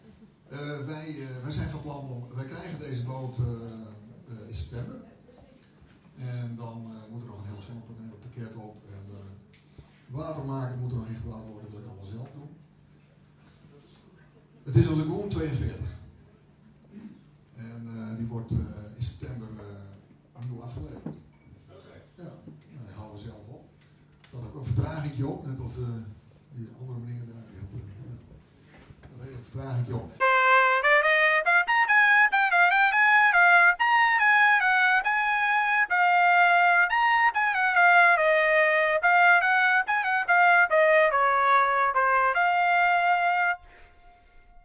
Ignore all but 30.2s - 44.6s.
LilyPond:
\new Staff \with { instrumentName = "trumpet" } { \time 4/4 \tempo 4 = 143 c''4. d''8 dis''4 f''8 ais''8 | gis''4 g''8 f''8 g''8 gis''4 f''8~ | f''8 ais''4 gis''4 fis''4 gis''8~ | gis''4. f''2~ f''8 |
ais''4 gis''8 fis''8 f''4 dis''4~ | dis''4 f''4 fis''4 gis''8 fis''8 | f''4 dis''4 cis''2 | c''4 f''2. | }